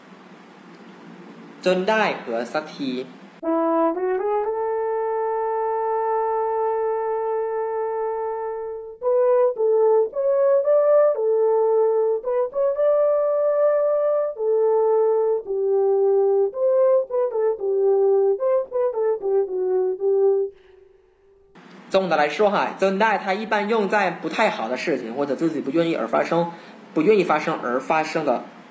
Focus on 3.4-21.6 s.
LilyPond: \new Staff \with { instrumentName = "horn" } { \time 4/4 \tempo 4 = 112 e'4 fis'8 gis'8 a'2~ | a'1~ | a'2~ a'8 b'4 a'8~ | a'8 cis''4 d''4 a'4.~ |
a'8 b'8 cis''8 d''2~ d''8~ | d''8 a'2 g'4.~ | g'8 c''4 b'8 a'8 g'4. | c''8 b'8 a'8 g'8 fis'4 g'4 | }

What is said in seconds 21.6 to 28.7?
总的来说哈，真代它一般用在不太好的事情或者自己不愿意而发生、不愿意发生而发生的